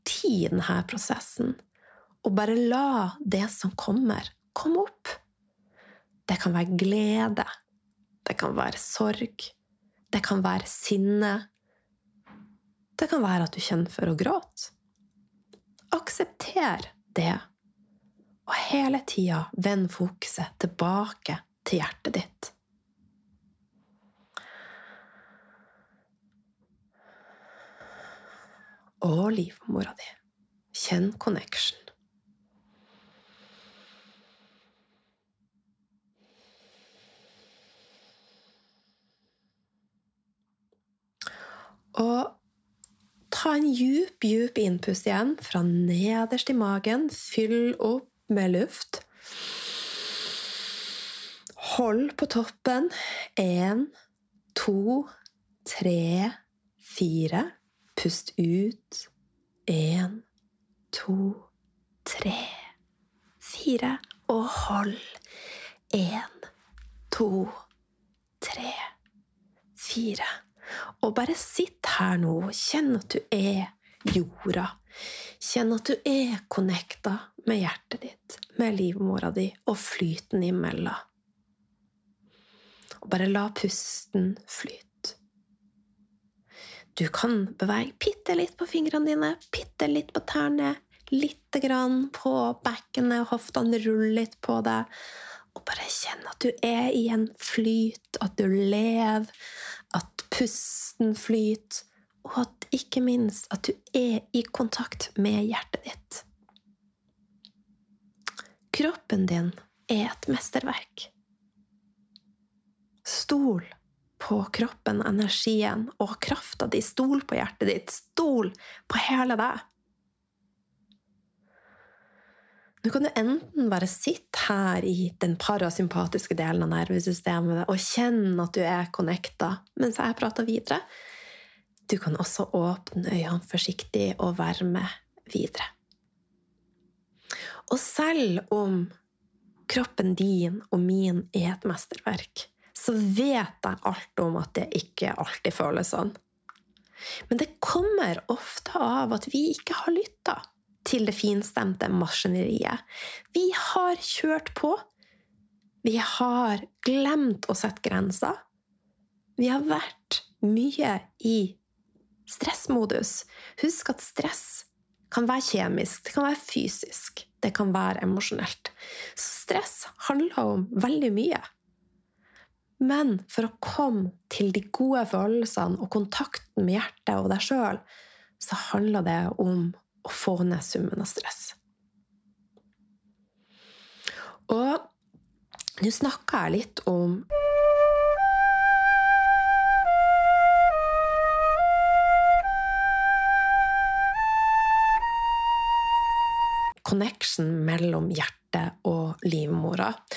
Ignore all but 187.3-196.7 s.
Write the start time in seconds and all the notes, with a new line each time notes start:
187.30 D5
188.15 G5
189.84 F5
190.70 D#5
191.56 F5
192.42 G5
194.13 A5
194.99 A#5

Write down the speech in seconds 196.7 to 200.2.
connection mellom hjertet og livmora.